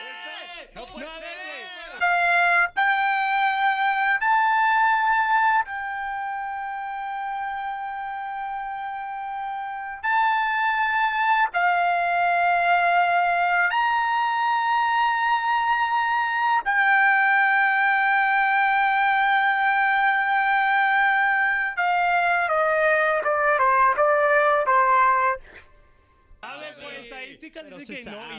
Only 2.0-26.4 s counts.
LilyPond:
\new Staff \with { instrumentName = "trumpet" } { \time 4/4 \tempo 4 = 82 f''4 g''2 a''4~ | a''4 g''2.~ | g''2. a''4~ | a''4 f''2. |
ais''1 | g''1~ | g''2. f''4 | dis''4 d''8 c''8 d''4 c''4 | }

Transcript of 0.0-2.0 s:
No puede a ver, güey.